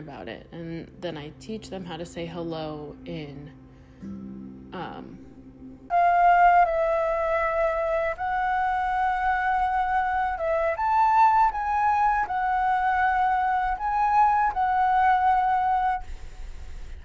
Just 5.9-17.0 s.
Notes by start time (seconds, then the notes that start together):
5.90 F5
6.65 E5
8.17 F#5
10.38 E5
10.76 A5
11.51 G#5
12.27 F#5
13.78 G#5
14.53 F#5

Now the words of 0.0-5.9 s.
about it. And then I teach them how to say hello in um,